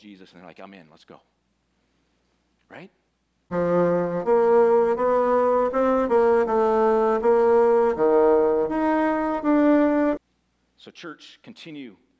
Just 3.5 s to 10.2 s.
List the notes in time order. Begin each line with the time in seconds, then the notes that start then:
3.50 F3
4.24 A#3
4.96 B3
5.72 C4
6.09 A#3
6.46 A3
7.21 A#3
7.95 D#3
8.69 D#4
9.43 D4